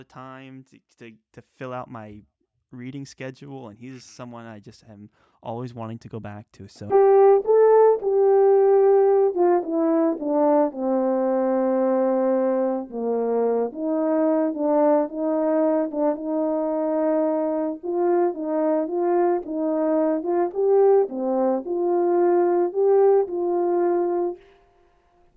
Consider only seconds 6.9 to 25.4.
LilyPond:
\new Staff \with { instrumentName = "horn" } { \time 4/4 \tempo 4 = 110 g'4 a'4 g'2~ | g'8 f'8 e'4 d'4 c'4~ | c'2. ais4~ | ais8 dis'4. d'4 dis'4~ |
dis'8 d'8 dis'2. | f'4 dis'4 f'4 dis'4~ | dis'8 f'8 g'4 c'4 f'4~ | f'4 g'4 f'2 | }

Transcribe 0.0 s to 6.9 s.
the time to to, to fill out my reading schedule. And he's someone I just am always wanting to go back to. So